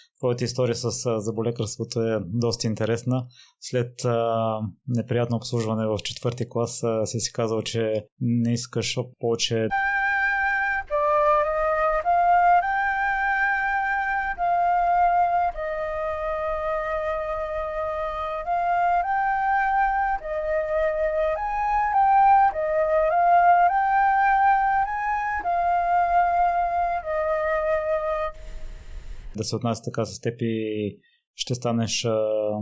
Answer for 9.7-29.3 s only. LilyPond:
\new Staff \with { instrumentName = "flute" } { \time 4/4 \tempo 4 = 103 g''2 d''4 dis''4 | f''4 g''2. | f''2 dis''2~ | dis''2. f''4 |
g''2 dis''2 | gis''4 g''4 dis''4 f''4 | g''2 gis''4 f''4~ | f''4.~ f''16 dis''2~ dis''16 | }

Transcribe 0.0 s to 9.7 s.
Твоята история с заболекарството е доста интересна. След а, неприятно обслужване в четвърти клас а, си си казал, че не искаш повече